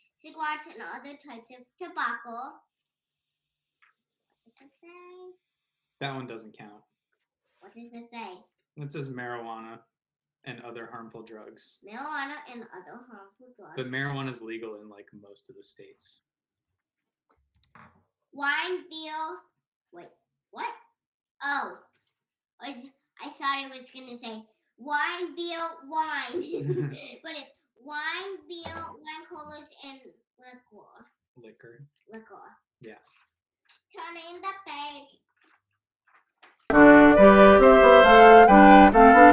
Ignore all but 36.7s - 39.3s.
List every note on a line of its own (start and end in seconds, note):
36.70 37.14 D3
36.70 37.18 D4
36.70 37.15 F#4
36.70 37.61 D5
37.15 37.58 G3
37.15 38.04 G4
37.15 37.59 B4
37.58 37.80 C4
37.58 38.47 C5
37.58 38.04 E5
37.82 38.03 B3
38.03 38.47 A3
38.03 38.48 A4
38.03 38.47 F5
38.47 38.91 G3
38.47 38.92 D4
38.47 38.91 B4
38.47 38.90 G5
38.92 39.13 A3
38.92 39.15 C4
38.92 39.32 A4
38.92 39.32 F5
39.13 39.32 B3
39.13 39.32 D4